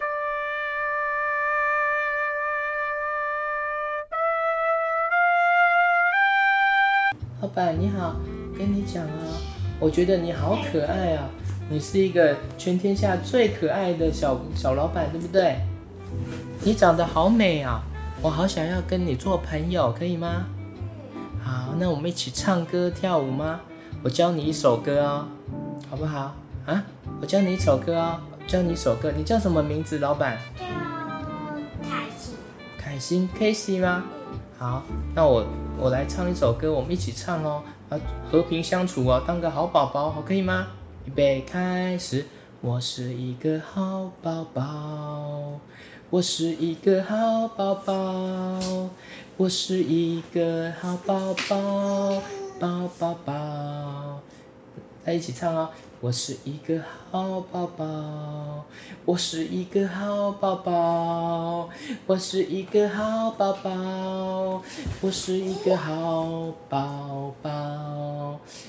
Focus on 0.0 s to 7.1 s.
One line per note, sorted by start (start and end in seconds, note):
0.00 4.06 D5
4.11 5.10 E5
5.10 6.12 F5
6.12 7.12 G5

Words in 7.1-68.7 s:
老板，你好，跟你讲啊，我觉得你好可爱啊。你是一个全天下最可爱的小小老板，对不对？你长得好美啊，我好想要跟你做朋友，可以吗？好，那我们一起唱歌跳舞吗？我教你一首歌哦，好不好？啊，我教你一首歌哦，教你一首歌。你叫什么名字，老板？叫凯西。凯西，凯西吗？好，那我我来唱一首歌，我们一起唱哦。啊，和平相处哦，当个好宝宝，好，可以吗？预备开始。我是一个好宝宝，我是一个好宝宝，我是一个好宝宝，宝宝宝。在一起唱哦。我是一个好宝宝，我是一个好宝宝，我是一个好宝宝，我是一个好宝宝，